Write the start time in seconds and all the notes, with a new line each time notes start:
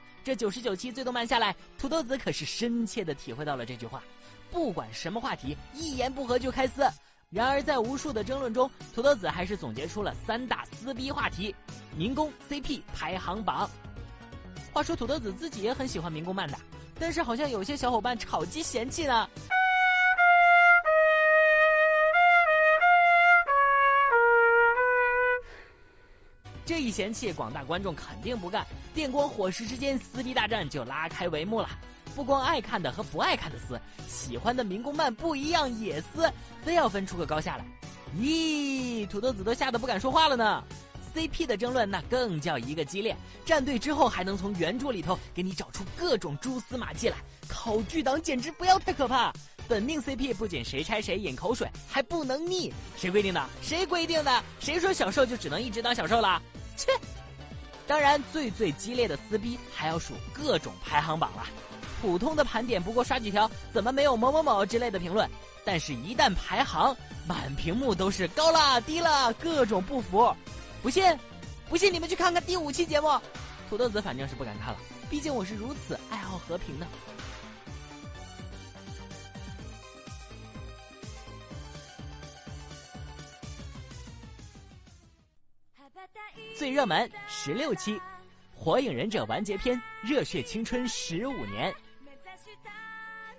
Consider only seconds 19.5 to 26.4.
19.50 F#5
20.17 F5
20.84 D#5
22.13 F5
22.46 D#5
22.80 F5
23.47 C#5
24.11 A#4
24.75 B4